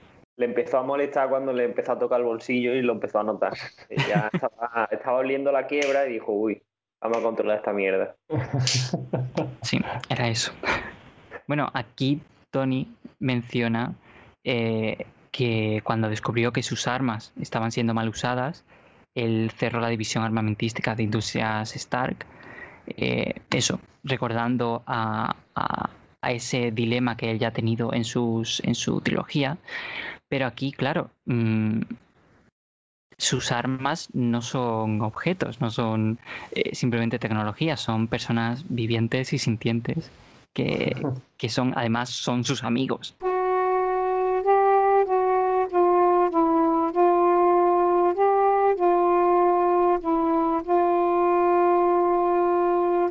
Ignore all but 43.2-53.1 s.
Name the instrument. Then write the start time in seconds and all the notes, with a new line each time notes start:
saxophone
43.21 F#4
44.43 G4
45.04 F#4
45.69 F4
46.30 E4
46.91 F4
48.14 G4
48.75 F4
50.00 E4
50.63 F4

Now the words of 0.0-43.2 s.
Le empezó a molestar cuando le empezó a tocar el bolsillo y lo empezó a notar. ya estaba, estaba oliendo la quiebra y dijo, uy, vamos a controlar esta mierda. Sí, era eso. Bueno, aquí Tony menciona eh, que cuando descubrió que sus armas estaban siendo mal usadas, él cerró la división armamentística de Industrias Stark. Eh, eso, recordando a, ese dilema que él ya ha tenido en, sus, en su trilogía. Pero aquí, claro, mm, sus armas no son objetos, no son eh, simplemente tecnología, son personas vivientes y sintientes que, son, además, son sus amigos.